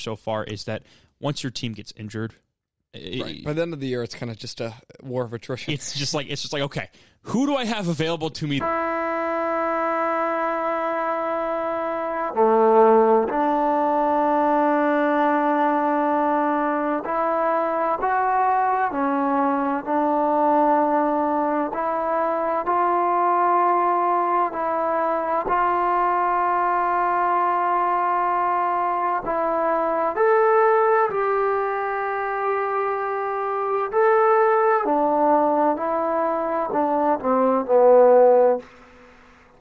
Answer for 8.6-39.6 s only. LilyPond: \new Staff \with { instrumentName = "trombone" } { \time 4/4 \tempo 4 = 64 e'1 | a4 d'2.~ | d'4 e'4 fis'4 cis'4 | d'2 e'4 f'4~ |
f'4 e'4 f'2~ | f'2 e'4 a'4 | g'2. a'4 | d'4 e'4 d'8 c'8 b4 | }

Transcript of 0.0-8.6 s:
so far is that once your team gets injured, right. By the end of the year, it's kind of just a war of attrition. it's just like it's just like okay, who do I have available to me